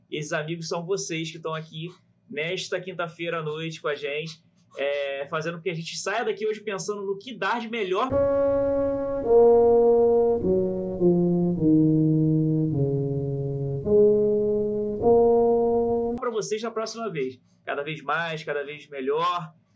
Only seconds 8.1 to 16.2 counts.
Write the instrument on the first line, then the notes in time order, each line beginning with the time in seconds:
tuba
8.10 C#4
9.24 A#3
10.42 F#3
10.99 F3
11.56 D#3
12.72 C#3
13.84 G#3
15.02 A#3